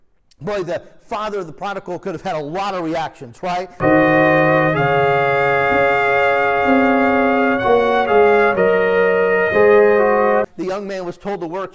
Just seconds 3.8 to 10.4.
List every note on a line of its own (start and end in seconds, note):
3.80 4.75 D#3
3.80 4.73 F#4
3.80 4.76 C5
3.80 4.75 D#5
4.73 5.70 C#3
4.73 7.58 G#4
4.73 9.52 C#5
4.73 7.58 F5
5.70 6.64 C#4
6.64 7.59 C4
7.58 8.07 F#4
7.58 8.06 F#5
7.65 8.09 A#3
8.06 8.54 G#3
8.06 8.54 G#4
8.06 8.54 F5
8.54 9.49 F#3
8.54 9.50 A#4
8.54 10.44 D#5
9.52 10.44 G#3
9.52 9.98 G#4
9.52 10.44 C5
9.98 10.44 F#4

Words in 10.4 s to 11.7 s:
The young man was told to work.